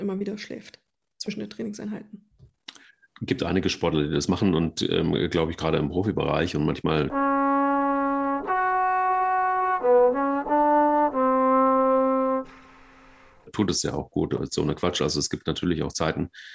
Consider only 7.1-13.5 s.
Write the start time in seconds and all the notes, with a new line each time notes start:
7.10 C#4
8.48 F#4
9.81 B3
10.12 C#4
10.48 D4
11.12 C4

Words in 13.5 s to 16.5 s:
tut es ja auch gut, so eine Quatsch. Also es gibt natürlich auch Zeiten,